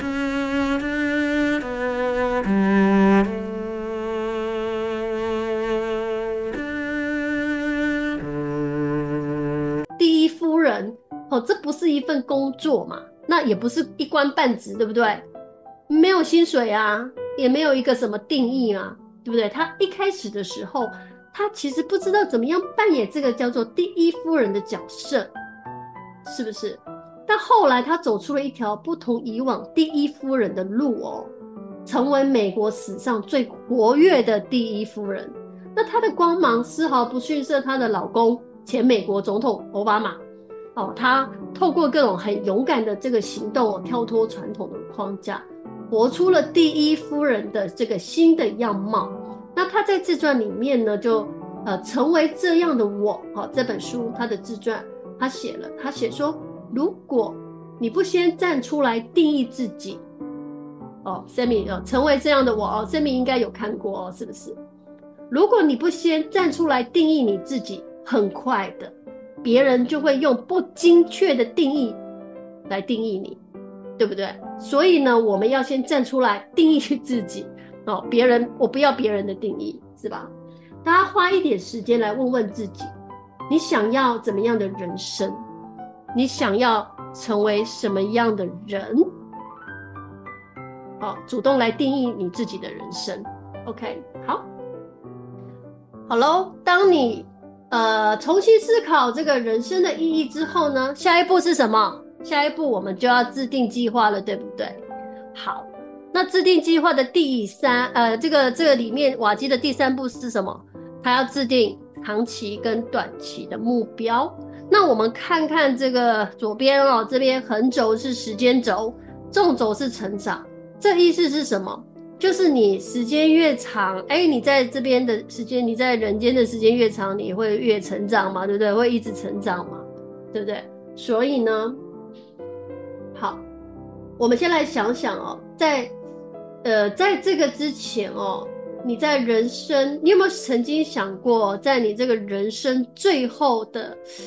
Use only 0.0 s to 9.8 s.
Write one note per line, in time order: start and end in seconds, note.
0.00 0.80 C#4
0.80 1.61 D4
1.61 2.43 B3
2.45 3.25 G3
3.25 6.53 A3
6.55 8.19 D4
8.21 9.85 D3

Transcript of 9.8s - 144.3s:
第一夫人哦，这不是一份工作嘛？那也不是一官半职，对不对？没有薪水啊，也没有一个什么定义啊，对不对？她一开始的时候，她其实不知道怎么样扮演这个叫做第一夫人的角色，是不是？但后来她走出了一条不同以往第一夫人的路哦。成为美国史上最活跃的第一夫人，那她的光芒丝毫不逊色她的老公前美国总统奥巴马。哦，她透过各种很勇敢的这个行动，哦，跳脱传统的框架，活出了第一夫人的这个新的样貌。那她在自传里面呢，就呃成为这样的我。好，哦，这本书她的自传，她写了，她写说，如果你不先站出来定义自己。哦，Sammy 哦，成为这样的我哦，Sammy 应该有看过哦，是不是？如果你不先站出来定义你自己，很快的，别人就会用不精确的定义来定义你，对不对？所以呢，我们要先站出来定义自己哦。别人，我不要别人的定义，是吧？大家花一点时间来问问自己，你想要怎么样的人生？你想要成为什么样的人？哦，主动来定义你自己的人生，OK，好，好喽。当你呃重新思考这个人生的意义之后呢，下一步是什么？下一步我们就要制定计划了，对不对？好，那制定计划的第三呃，这个这个里面瓦基的第三步是什么？他要制定长期跟短期的目标。那我们看看这个左边哦，这边横轴是时间轴，纵轴是成长。这意思是什么？就是你时间越长，哎，你在这边的时间，你在人间的时间越长，你会越成长嘛，对不对？会一直成长嘛，对不对？所以呢，好，我们先来想想哦，在呃，在这个之前哦，你在人生，你有没有曾经想过，在你这个人生最后的